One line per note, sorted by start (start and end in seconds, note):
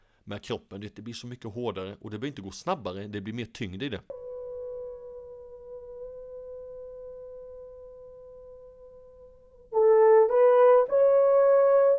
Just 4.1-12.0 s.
4.10 9.72 B4
9.72 10.29 A4
10.29 10.86 B4
10.89 11.98 C#5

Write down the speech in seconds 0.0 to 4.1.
med kroppen, det blir så mycket hårdare Och det behöver inte gå snabbare, det blir mer tyngd i det.